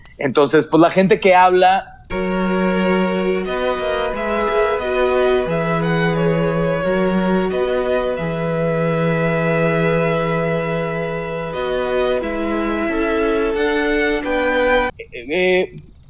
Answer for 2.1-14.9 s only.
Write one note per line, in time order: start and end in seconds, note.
2.10 3.46 F#3
2.10 4.11 F#4
2.10 3.44 A#4
2.10 3.44 C#5
3.45 3.78 B3
3.45 6.83 B4
3.45 4.12 D#5
3.78 4.11 A#3
4.13 4.47 G#3
4.13 4.80 G#4
4.13 4.78 E5
4.49 4.78 A#3
4.78 5.45 B3
4.78 5.46 F#4
4.78 5.46 D#5
5.46 6.81 E3
5.46 6.81 G#4
5.46 5.82 E5
5.82 6.15 F#5
6.15 7.49 C#5
6.82 7.51 F#3
6.82 8.17 F#4
6.82 7.50 A#4
7.49 8.18 B3
7.49 12.88 B4
7.49 8.16 D#5
8.16 11.54 E3
8.16 11.53 G#4
8.16 11.52 E5
11.52 12.21 B3
11.52 12.20 F#4
11.52 12.20 D#5
12.21 12.88 G#3
12.21 13.55 E4
12.21 13.55 E5
12.88 13.54 C#4
12.88 14.23 A4
13.54 14.21 D4
13.54 14.90 D4
13.54 14.22 F#5
14.24 14.90 B3
14.24 14.90 B4
14.24 14.90 G5